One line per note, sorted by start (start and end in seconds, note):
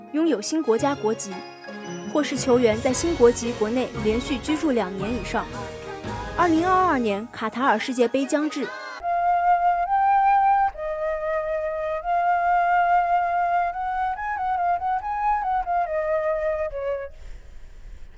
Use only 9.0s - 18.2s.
9.00 9.85 F5
9.85 10.71 G5
10.74 12.01 D#5
12.01 13.72 F5
13.72 14.15 F#5
14.15 14.37 G#5
14.37 14.57 F#5
14.57 14.78 F5
14.78 15.00 F#5
15.01 15.42 G#5
15.42 15.64 F#5
15.65 15.86 F5
15.86 16.70 D#5
16.70 17.13 C#5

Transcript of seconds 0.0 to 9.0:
拥有新国家国籍，或是球员在新国籍国内连续居住两年以上。二零二二年卡塔尔世界杯将至，